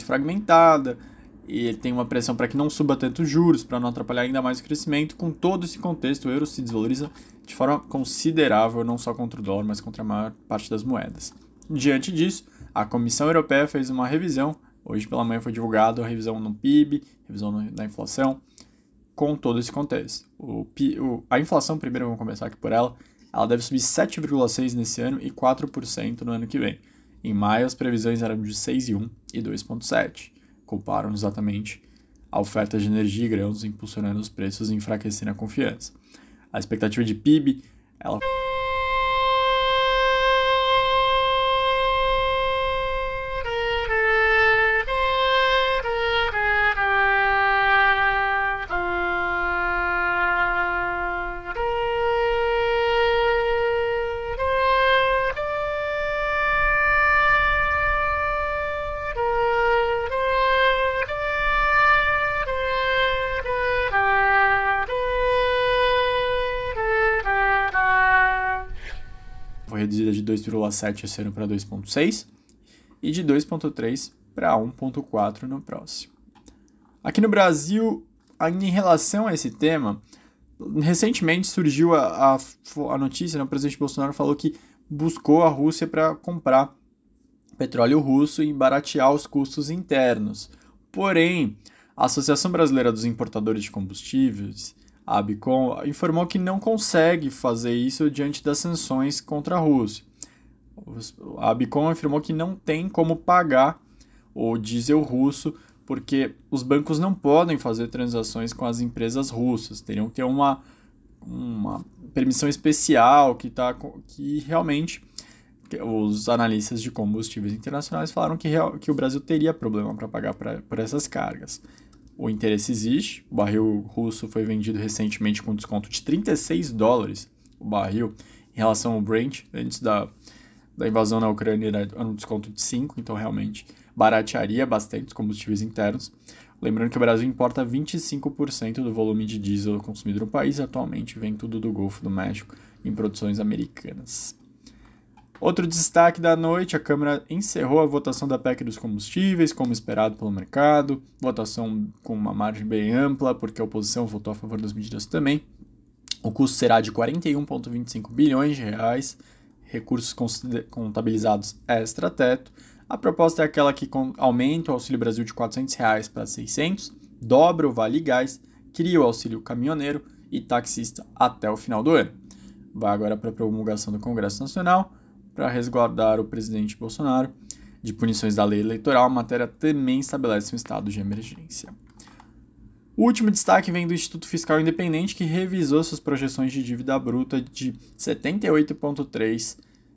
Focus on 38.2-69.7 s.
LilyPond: \new Staff \with { instrumentName = "oboe" } { \time 4/4 \tempo 4 = 63 c''1~ | c''4. ais'8 a'4 c''4 | ais'8 gis'8 g'2 f'4~ | f'2 ais'2~ |
ais'4 c''4 d''2~ | d''2 ais'4 c''4 | d''4. c''4 b'8 g'4 | b'2 a'8 g'8 fis'4 | }